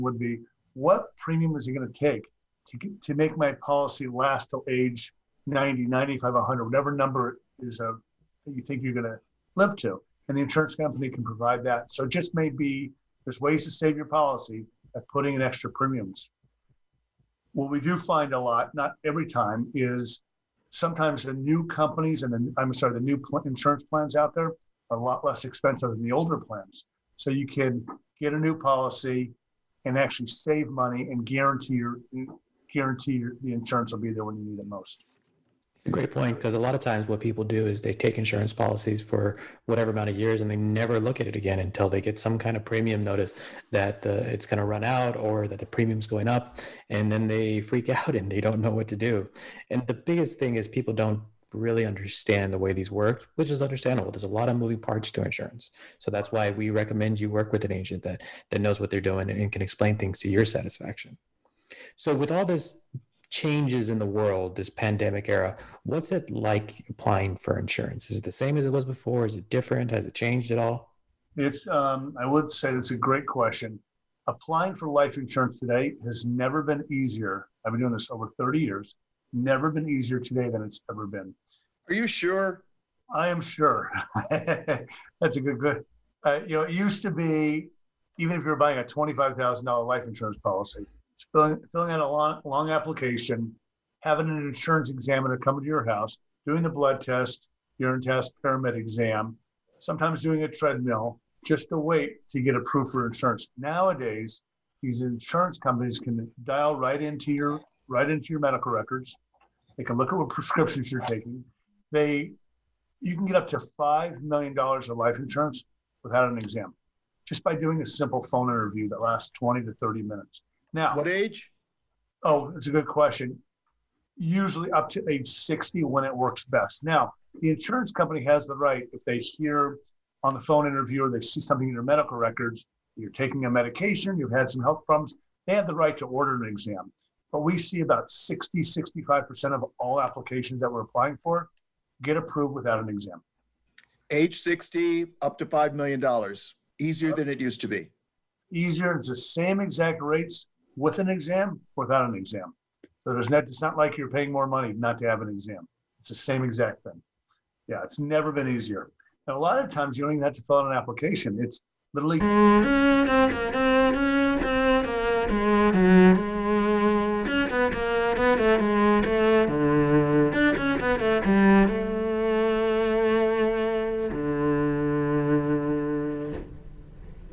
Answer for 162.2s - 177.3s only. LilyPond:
\new Staff \with { instrumentName = "cello" } { \time 4/4 \tempo 4 = 136 gis4 cis'4 c'8 ais8 c'4 | cis'4 c'4 ais4 gis4 | fis4 gis2~ gis8 cis'8 | b8 ais4 b8 a8 gis4 a8~ |
a8 d2 d'8 cis'8 b8 | a8 g4 a2~ a8~ | a2. d4~ | d1 | }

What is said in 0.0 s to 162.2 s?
would be, what premium is it going to take to, to make my policy last till age 90, 95, 100, whatever number is uh, that you think you're going to live to? And the insurance company can provide that. So it just may be there's ways to save your policy by putting in extra premiums. What we do find a lot, not every time, is sometimes the new companies and the, I'm sorry, the new pl- insurance plans out there are a lot less expensive than the older plans. So you can get a new policy and actually save money and guarantee your guarantee your, the insurance will be there when you need it most. Great point. Because a lot of times, what people do is they take insurance policies for whatever amount of years, and they never look at it again until they get some kind of premium notice that uh, it's going to run out or that the premium's going up, and then they freak out and they don't know what to do. And the biggest thing is people don't really understand the way these work, which is understandable. There's a lot of moving parts to insurance. So that's why we recommend you work with an agent that that knows what they're doing and, and can explain things to your satisfaction. So with all this changes in the world, this pandemic era, what's it like applying for insurance? Is it the same as it was before? Is it different? Has it changed at all? It's um, I would say that's a great question. Applying for life insurance today has never been easier. I've been doing this over 30 years never been easier today than it's ever been. Are you sure? I am sure. That's a good good. Uh, you know, it used to be even if you were buying a twenty-five thousand dollar life insurance policy, filling filling out a long, long application, having an insurance examiner come to your house, doing the blood test, urine test, paramed exam, sometimes doing a treadmill, just to wait to get approved for insurance. Nowadays, these insurance companies can dial right into your right into your medical records. They can look at what prescriptions you're taking. They, you can get up to five million dollars of life insurance without an exam, just by doing a simple phone interview that lasts 20 to 30 minutes. Now, what age? Oh, it's a good question. Usually up to age 60 when it works best. Now, the insurance company has the right if they hear on the phone interview or they see something in your medical records, you're taking a medication, you've had some health problems, they have the right to order an exam but we see about 60, 65% of all applications that we're applying for get approved without an exam. Age 60, up to $5 million. Easier than it used to be. Easier. It's the same exact rates with an exam, without an exam. So there's not, it's not like you're paying more money not to have an exam. It's the same exact thing. Yeah, it's never been easier. And a lot of times you don't even have to fill out an application. It's literally